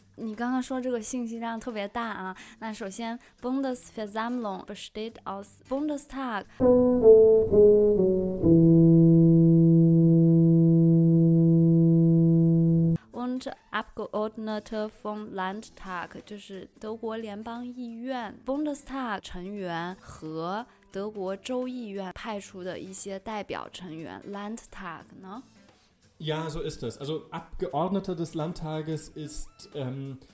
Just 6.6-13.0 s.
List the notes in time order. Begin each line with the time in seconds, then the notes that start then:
6.60 B3
7.01 A3
7.51 G#3
7.96 F#3
8.42 E3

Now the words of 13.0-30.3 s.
und Abgeordnete vom Landtag，就是德国联邦议院 Bundestag 成员和德国州议院派出的一些代表成员 Landtag 呢。Ja, so ist es. Also Abgeordnete des Landtages ist, ähm,